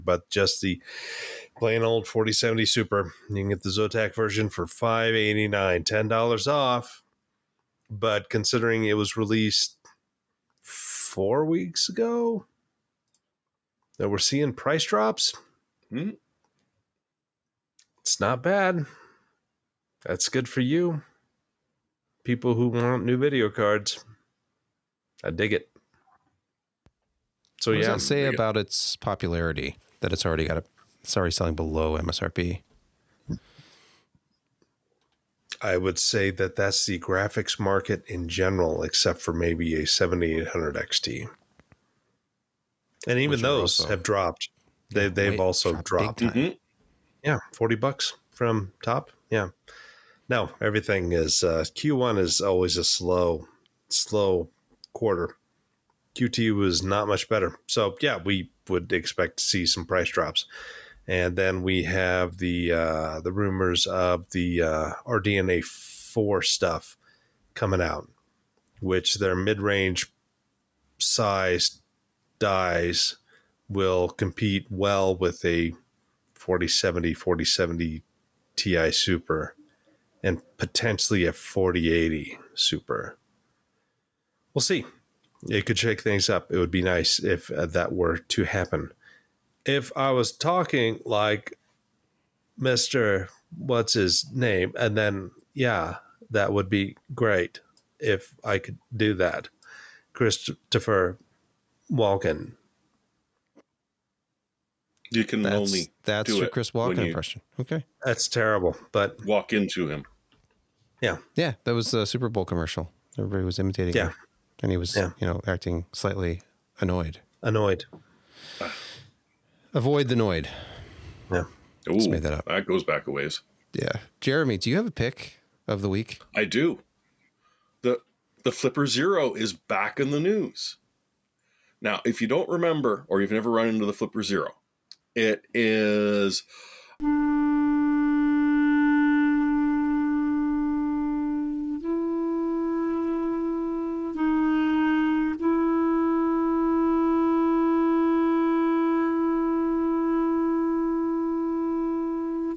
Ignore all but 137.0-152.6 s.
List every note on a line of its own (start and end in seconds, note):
137.00 141.80 D4
141.80 144.15 E4
144.15 145.35 D#4
145.39 152.56 E4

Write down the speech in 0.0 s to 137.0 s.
but just the plain old 4070 Super. You can get the Zotac version for 589 $10 off but considering it was released four weeks ago, that we're seeing price drops, Hmm. it's not bad. That's good for you. People who want new video cards. I dig it. So What does yeah, that say there you go. about its popularity? That it's already got a it's already selling below MSRP. I would say that that's the graphics market in general, except for maybe a 7800 XT. And even Which those also- have dropped. They, they've also dropped big dropped. time. Mhm. Yeah, 40 bucks from top. Yeah. No, everything is uh, Q1 is always a slow, slow quarter. Q2 was not much better. So, yeah, we would expect to see some price drops. And then we have the uh, the rumors of the uh, RDNA 4 stuff coming out, which their mid range size dies will compete well with a 4070, 4070 Ti Super, and potentially a 4080 Super. We'll see. It could shake things up. It would be nice if uh, that were to happen. If I was talking like Mr. What's his name, and then, yeah, that would be great if I could do that. Christopher Walken. You can That's only that's do your it Chris when Walken you impression. Okay. That's terrible, but walk into him. yeah, Yeah, that was a Super Bowl commercial. Everybody was imitating Yeah. him. And he was, Yeah. you know, acting slightly annoyed. annoyed. Avoid the noid. Yeah. Ooh, made that up. That goes back a ways. Yeah. Jeremy, do you have a pick of the week? I do. The the Flipper Zero is back in the news. Now, if you don't remember or you've never run into the Flipper Zero, it is